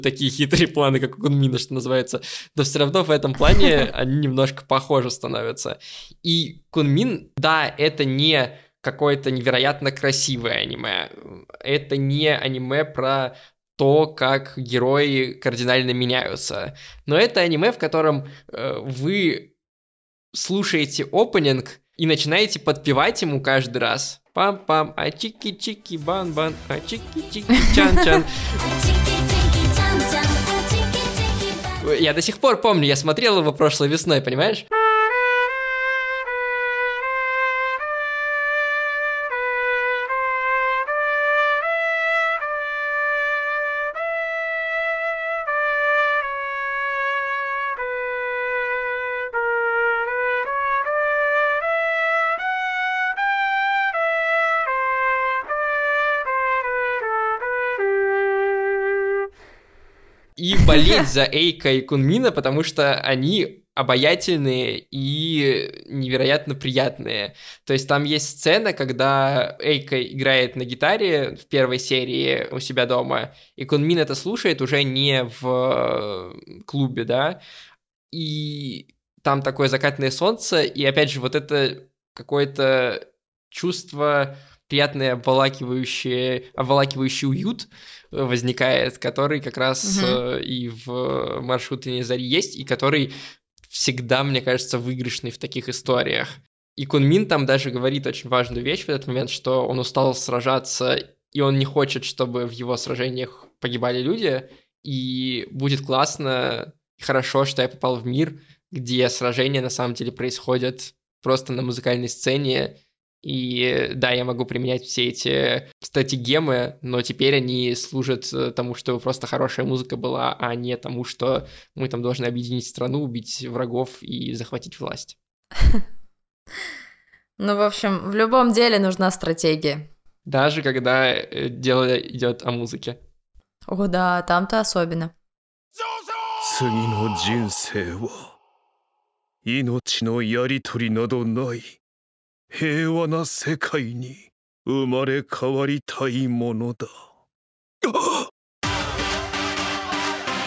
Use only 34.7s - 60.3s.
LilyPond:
\new Staff \with { instrumentName = "trumpet" } { \time 4/4 \tempo 4 = 78 a'8 b'8 c''4 b'4 c''4 | d''2 b'4 c''4 | d''4 e''4 d''2 | e''2 d''4 cis''4~ |
cis''4 b'2 ais'4 | b'8 cis''8 d''4 e''4 fis''4 | g''4 e''4 c''4 d''4 | c''8 b'8 a'8 b'8 g'2 | }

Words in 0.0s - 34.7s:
такие хитрые планы, как у Кунмина, что называется, но все равно в этом плане они немножко похожи становятся. И Кунмин, да, это не какое-то невероятно красивое аниме. Это не аниме про то, как герои кардинально меняются. Но это аниме, в котором э, вы слушаете опенинг и начинаете подпевать ему каждый раз Пам-пам, а чики-чики, бан-бан, а чики-чики, чан-чан. Я до сих пор помню, я смотрел его прошлой весной, понимаешь?